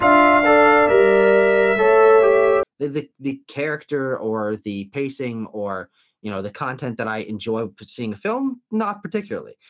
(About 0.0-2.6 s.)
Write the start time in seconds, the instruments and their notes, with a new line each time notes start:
0.00 tuba D4, trombone F4, horn E5, trumpet F5
0.45 trombone A4, horn D5
0.87 tuba G3, trombone A#4, trumpet E5
1.75 tuba A3, trombone A4, horn C#5
2.21 trombone G4